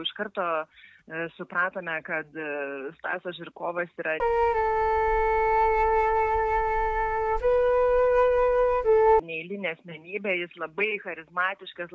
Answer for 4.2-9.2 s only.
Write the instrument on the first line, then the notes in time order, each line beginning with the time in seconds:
flute
4.20 A#4
4.53 A4
7.40 B4
8.84 A4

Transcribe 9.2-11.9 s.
neįlinė asmenybė, jis labai charizmatiškas,